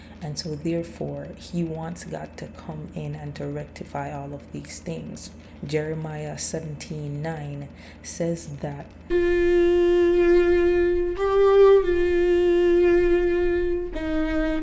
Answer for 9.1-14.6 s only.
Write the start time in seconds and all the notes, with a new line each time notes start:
9.10 F4
11.16 G4
11.83 F4
13.94 D#4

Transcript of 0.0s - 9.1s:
And so, therefore, he wants God to come in and to rectify all of these things. Jeremiah 17 9 says that